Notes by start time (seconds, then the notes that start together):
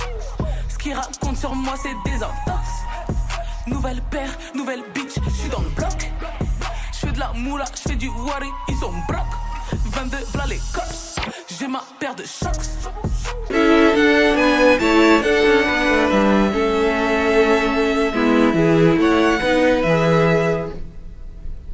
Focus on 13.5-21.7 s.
13.50 C#4 E4 A4 E5
13.93 D4 F#5
14.34 B3 B4 G#5
14.79 A3 E4 C#5 A5
15.20 D4 A4 F#5
15.46 C#4
15.65 B3 B4
15.89 A3
16.09 G3 E5
16.51 A3 C#4 A4
18.12 G#3 B3 E4
18.53 E3 E4 G#4
18.97 A3 C#5 F#5
19.39 B3 D#4 B4
19.82 E3 E5
19.88 G#4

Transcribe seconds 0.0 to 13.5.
Ce qui raconte sur moi, c'est des intox. Nouvelle paire, nouvelle bitch, je suis dans le bloc. Je fais de la moula, je fais du wari, ils sont broc. 22, v'là les cops. J'ai ma paire de chocs.